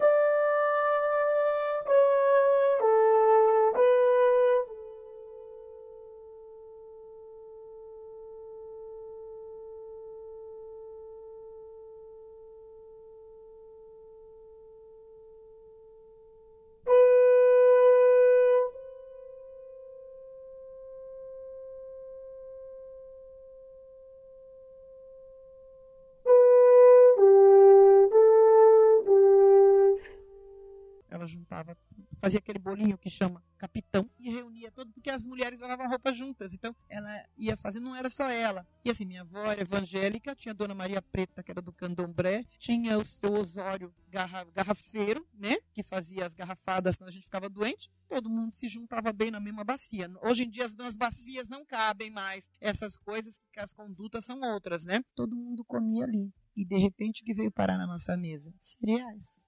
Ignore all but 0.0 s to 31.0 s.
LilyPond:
\new Staff \with { instrumentName = "horn" } { \time 4/4 \tempo 4 = 64 d''2 cis''4 a'4 | b'4 a'2.~ | a'1~ | a'1~ |
a'2 b'2 | c''1~ | c''1 | b'4 g'4 a'4 g'4 | }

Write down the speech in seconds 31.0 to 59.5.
Ela juntava, fazia aquele bolinho que chama capitão e reunia todo, porque as mulheres lavavam roupa juntas. Então, ela ia fazendo, não era só ela. E assim, minha avó era evangélica, tinha a Dona Maria Preta, que era do candomblé, tinha o seu Osório garra, garrafeiro, né? Que fazia as garrafadas quando a gente ficava doente. Todo mundo se juntava bem na mesma bacia. Hoje em dia, as bacias não cabem mais essas coisas, que as condutas são outras, né? Todo mundo comia ali. E de repente o que veio parar na nossa mesa? Cereais.